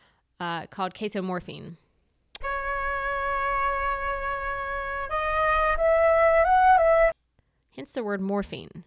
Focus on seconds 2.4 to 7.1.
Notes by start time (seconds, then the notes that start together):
2.42 C#5
5.09 D#5
5.77 E5
6.44 F#5
6.77 E5